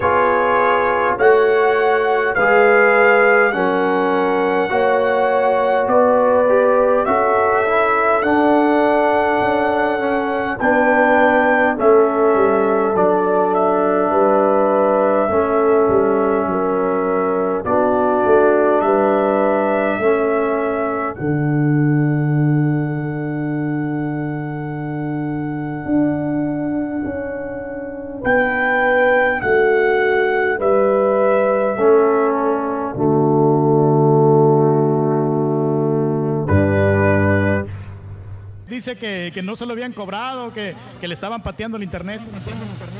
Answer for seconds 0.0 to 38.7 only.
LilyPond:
<<
  \new Staff \with { instrumentName = "trumpet" } { \time 4/4 \tempo 4 = 51 cis''4 fis''4 f''4 fis''4~ | fis''4 d''4 e''4 fis''4~ | fis''4 g''4 e''4 d''8 e''8~ | e''2. d''4 |
e''2 fis''2~ | fis''1 | g''4 fis''4 e''4. d''8~ | d''2. b'4 | }
  \new Staff \with { instrumentName = "horn" } { \time 4/4 gis'4 cis''4 b'4 ais'4 | cis''4 b'4 a'2~ | a'4 b'4 a'2 | b'4 a'4 ais'4 fis'4 |
b'4 a'2.~ | a'1 | b'4 fis'4 b'4 a'4 | fis'2. d'4 | }
  \new Staff \with { instrumentName = "trombone" } { \time 4/4 f'4 fis'4 gis'4 cis'4 | fis'4. g'8 fis'8 e'8 d'4~ | d'8 cis'8 d'4 cis'4 d'4~ | d'4 cis'2 d'4~ |
d'4 cis'4 d'2~ | d'1~ | d'2. cis'4 | a2. g4 | }
  \new Staff \with { instrumentName = "tuba" } { \time 4/4 b4 a4 gis4 fis4 | ais4 b4 cis'4 d'4 | cis'4 b4 a8 g8 fis4 | g4 a8 g8 fis4 b8 a8 |
g4 a4 d2~ | d2 d'4 cis'4 | b4 a4 g4 a4 | d2. g,4 | }
>>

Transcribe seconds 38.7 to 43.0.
Dice que, que no se lo habían cobrado, que, que le estaban pateando el internet.